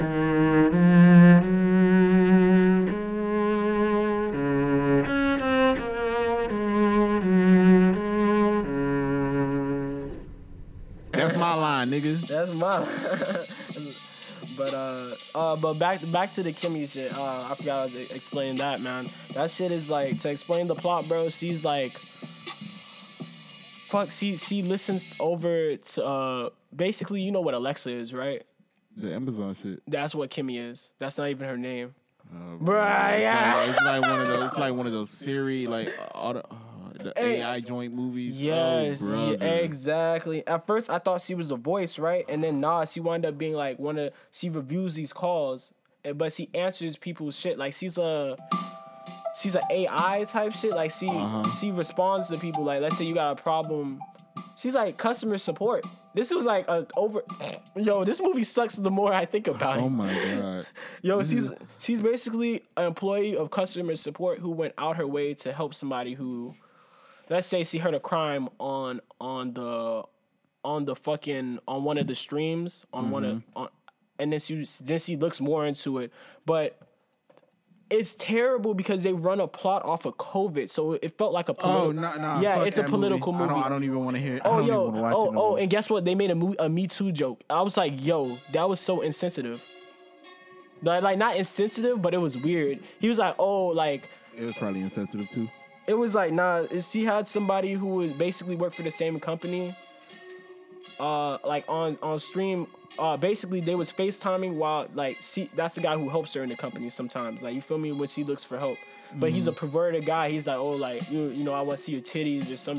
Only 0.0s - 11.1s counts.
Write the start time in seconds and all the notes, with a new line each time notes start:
0.00 D#3
0.71 F3
1.42 F#3
2.89 G#3
4.33 C#3
5.06 C#4
5.39 C4
5.77 A#3
6.49 G#3
7.21 F#3
7.94 G#3
8.64 C#3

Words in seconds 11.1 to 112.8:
That's my line, nigga. That's mine. but uh, uh, but back back to the Kimi shit. Uh, I forgot I was explaining that, man. That shit is like to explain the plot, bro. She's like, fuck. She she listens over to uh, basically, you know what Alexa is, right? The Amazon shit. That's what Kimi is. That's not even her name. Uh, Bruh, yeah. It's like one of those. It's like one of those Siri, like auto, uh, the Hey. AI joint movies. Yes, oh, yeah, exactly. At first, I thought she was the voice, right? And then nah, she wound up being like one of. She reviews these calls, but she answers people's shit. Like she's a. She's an AI type shit. Like she Uh-huh. she responds to people. Like let's say you got a problem. She's like customer support. This was like a over. Yo, this movie sucks. The more I think about Oh it. Oh my god. Yo, she's she's basically an employee of customer support who went out her way to help somebody who, let's say, she heard a crime on on the on the fucking on one of the streams on one of on, and then she then she looks more into it, but. It's terrible because they run a plot off of COVID, so it felt like a political. Oh no no. yeah, it's a political movie. movie. I don't. I don't even want to hear. I Oh yo, oh it. No oh, and guess what? They made a, mo- a Me Too joke. I was like, yo, that was so insensitive. Like, like not insensitive, but it was weird. He was like, oh, like it was probably insensitive too. it was like, nah. is- He had somebody who would basically work for the same company. Uh, like on on stream. Uh, basically they was FaceTiming while like see that's the guy who helps her in the company sometimes. Like you feel me when she looks for help. But he's a perverted guy. He's like, oh, like you you know, I want to see your titties or some